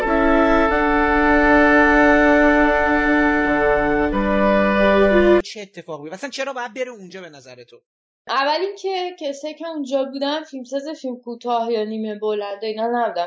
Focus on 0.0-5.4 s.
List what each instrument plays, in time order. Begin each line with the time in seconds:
0.00 bassoon C#4, viola E4, oboe A4
0.07 clarinet E5
0.69 bassoon D4, viola D4, clarinet F#5
3.44 bassoon D3
4.11 bassoon G3, oboe B4, clarinet D5
4.79 viola G4
5.11 viola F4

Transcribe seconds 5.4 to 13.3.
چه اتفاقی بیفته؟ مثلا چرا باید بره اونجا به نظر تو؟ اول اینکه کسی که اونجا بودن فیلمساز فیلم کوتاه یا نیمه بلند اینا نبودن.